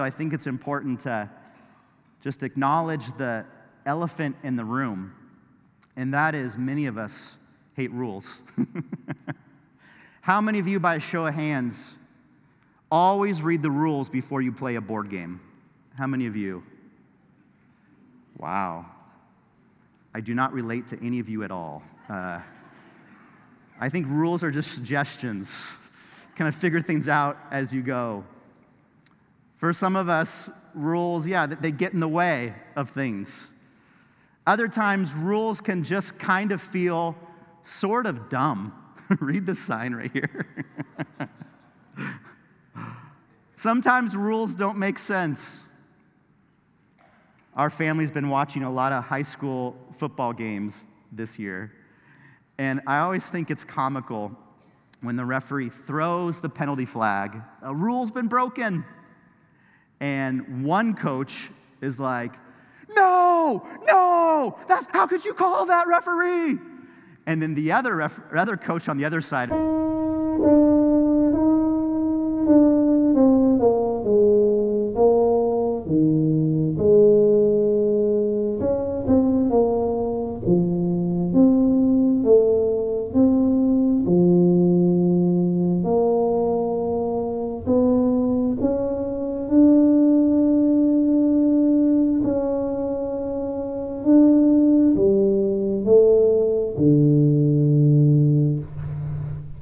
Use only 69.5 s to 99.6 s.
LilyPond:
\new Staff \with { instrumentName = "tuba" } { \time 4/4 \tempo 4 = 66 dis'4 d'4 dis'4~ dis'16 d'8. | c'8 ais8 gis4 ais4 dis4 | gis2 cis'8 c'8 ais4 | f4 c'4 a4 c'4 |
f2 ais2 | b4 cis'4 d'2~ | d'4 cis'2 d'4 | g4 a4 d2 | }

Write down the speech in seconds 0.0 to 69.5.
I think it's important to just acknowledge the elephant in the room, and that is many of us hate rules. How many of you, by a show of hands, always read the rules before you play a board game? How many of you? Wow. I do not relate to any of you at all. Uh, I think rules are just suggestions. Kind of figure things out as you go. For some of us, rules, yeah, they get in the way of things. Other times, rules can just kind of feel sort of dumb. Read the sign right here. Sometimes rules don't make sense. Our family's been watching a lot of high school football games this year, and I always think it's comical when the referee throws the penalty flag. A rule's been broken. And one coach is like, no, no, that's, how could you call that referee? And then the other, ref, other coach on the other side